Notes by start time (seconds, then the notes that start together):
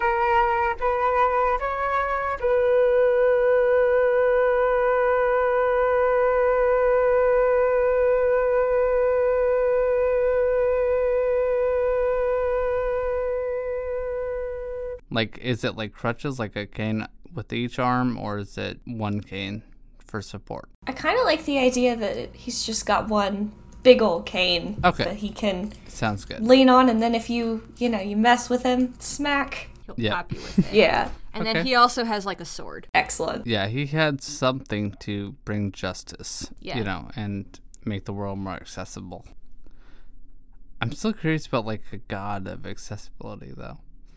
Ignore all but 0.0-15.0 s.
0.00 A#4
0.80 B4
1.59 C#5
2.39 B4